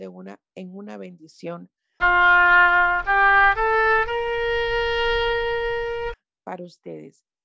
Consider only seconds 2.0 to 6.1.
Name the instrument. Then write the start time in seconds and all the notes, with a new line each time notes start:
oboe
2.00 F4
3.06 G4
3.55 A4
4.06 A#4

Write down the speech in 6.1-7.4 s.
para ustedes.